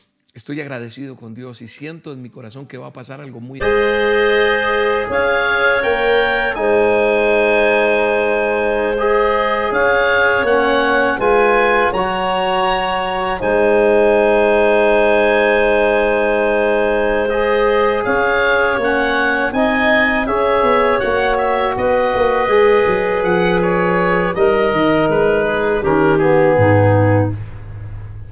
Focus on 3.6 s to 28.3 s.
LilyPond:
<<
  \new Staff \with { instrumentName = "oboe" } { \time 4/4 \tempo 4 = 81 dis''2 f''4 g''4 | gis''2.~ gis''16 dis''8.~ | dis''16 f''4 fis''4 gis''4 ais''8.~ | ais''4~ ais''16 gis''2~ gis''8.~ |
gis''2~ gis''8 dis''4 f''8~ | f''8 fis''4 gis''4 e''4 fis''8 | e''8 dis''2 fis''8 cis''4 | dis''4 b'4 ais'8 gis'4. | }
  \new Staff \with { instrumentName = "clarinet" } { \time 4/4 c''2 cis''2 | c''1~ | c''16 cis''2 b'4 cis''8.~ | cis''4~ cis''16 c''2~ c''8.~ |
c''2.~ c''8 cis''8~ | cis''4. dis''4 cis''4.~ | cis''8 b'2.~ b'8 | ais'4. gis'8 g'4 dis'4 | }
  \new Staff \with { instrumentName = "trombone" } { \time 4/4 gis'2. ais'4 | dis'2.~ dis'16 gis'8.~ | gis'4~ gis'16 cis'4 f'4 fis'8.~ | fis'4~ fis'16 dis'2~ dis'8.~ |
dis'2~ dis'8 gis'4.~ | gis'8 cis'4 dis'4 gis'4 fis'8~ | fis'4. gis'2~ gis'8 | dis'2 cis'8 b4. | }
  \new Staff \with { instrumentName = "tuba" } { \time 4/4 gis2 cis'4 ais4 | gis1~ | gis16 cis'4 ais4 gis4 fis8.~ | fis4~ fis16 gis2~ gis8.~ |
gis2.~ gis8 cis'8~ | cis'8 ais4 c'4 cis'8 b8 ais8~ | ais8 b8 ais8 gis8 fis8 f4. | g8 dis8 gis4 dis4 gis,4 | }
>>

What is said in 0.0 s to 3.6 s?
Estoy agradecido con Dios y siento en mi corazón que va a pasar algo muy